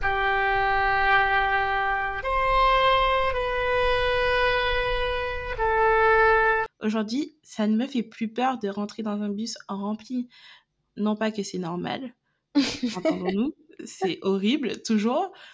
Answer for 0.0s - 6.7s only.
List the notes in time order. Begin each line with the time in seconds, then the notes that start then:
0.02 G4
2.23 C5
3.33 B4
5.58 A4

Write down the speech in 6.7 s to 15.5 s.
Aujourd'hui, ça ne me fait plus peur de rentrer dans un bus rempli. Non pas que c'est normal, entendons-nous, c'est horrible toujours.